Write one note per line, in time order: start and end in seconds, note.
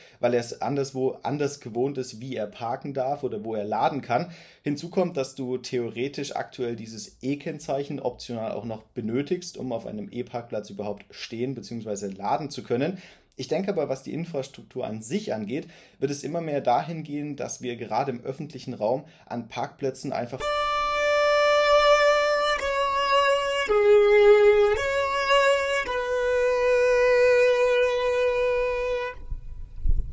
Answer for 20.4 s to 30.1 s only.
20.40 22.58 D5
22.59 23.68 C#5
23.68 24.76 G#4
24.76 25.85 C#5
25.85 29.13 B4